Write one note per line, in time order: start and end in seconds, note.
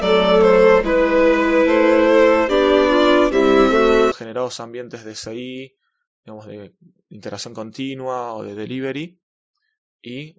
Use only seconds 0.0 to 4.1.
0.00 0.83 F#3
0.00 0.82 A3
0.00 0.82 A4
0.00 0.41 D5
0.41 0.82 C5
0.83 1.65 G#3
0.83 2.48 E4
0.83 2.07 B4
0.83 1.67 B4
1.65 2.47 A3
1.65 2.49 C5
2.10 2.48 A4
2.48 3.29 B3
2.48 3.31 D4
2.48 2.88 G4
2.48 3.31 D5
2.88 3.29 F4
3.29 3.69 G3
3.29 4.12 C4
3.29 3.71 E4
3.29 4.12 E5
3.69 4.10 A3
3.69 4.12 F#4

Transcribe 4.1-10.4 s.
generados ambientes de CI, digamos, de interacción continua o de delivery. Y